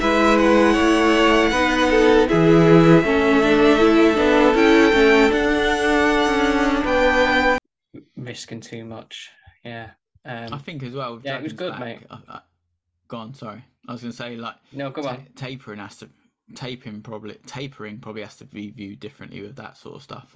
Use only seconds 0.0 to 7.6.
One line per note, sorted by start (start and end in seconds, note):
0.00 0.77 G#3
0.00 1.53 E4
0.00 0.73 B4
0.00 0.38 E5
0.38 2.28 F#5
0.73 1.52 A3
0.73 1.49 C#5
1.51 2.28 B3
1.51 2.27 D#4
1.51 1.89 B4
1.90 2.28 A4
2.27 3.03 E3
2.27 3.03 E4
2.27 3.04 G#4
2.27 4.55 E5
3.03 4.17 A3
3.03 3.42 C#4
3.03 6.83 A4
3.42 3.79 D4
3.79 4.14 E4
4.14 4.54 B3
4.14 4.52 D4
4.54 4.92 C#4
4.54 4.92 E4
4.54 5.31 G5
4.92 5.31 A3
4.92 5.29 C#4
5.29 7.56 D4
5.29 6.26 D4
5.29 6.84 F#5
6.26 6.83 C#4
6.83 7.58 B3
6.83 7.58 B4
6.83 7.58 G5